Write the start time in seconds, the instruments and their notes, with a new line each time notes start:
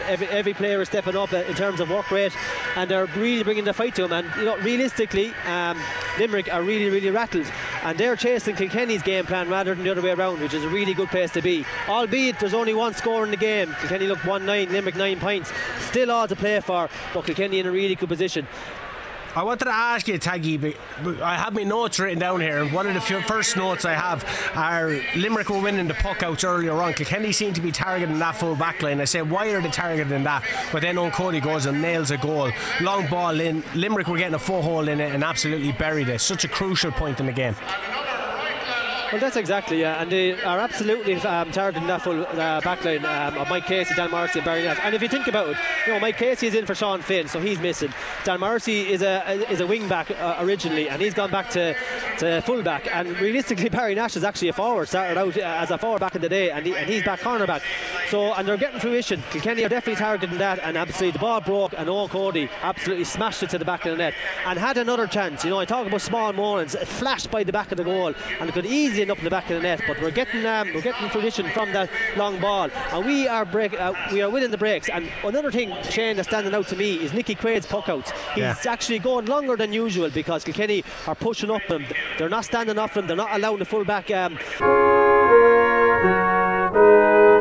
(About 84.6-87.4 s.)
84.60 tuba C#4, trombone F4, horn G#4, trumpet C#5
85.27 tuba A#3, horn A#4
86.01 tuba F#3, trombone F#4
86.72 tuba G#3, trombone D#4, horn G#4, trumpet B4